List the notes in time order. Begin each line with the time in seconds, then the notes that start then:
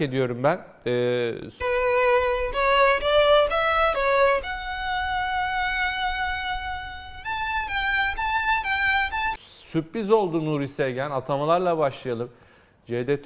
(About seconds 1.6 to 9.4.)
1.60 B4
2.53 C#5
3.00 D5
3.50 E5
3.94 C#5
4.43 F#5
7.24 A5
7.67 G5
8.16 A5
8.63 G5
9.11 A5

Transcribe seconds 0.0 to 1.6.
ediyorum ben. E,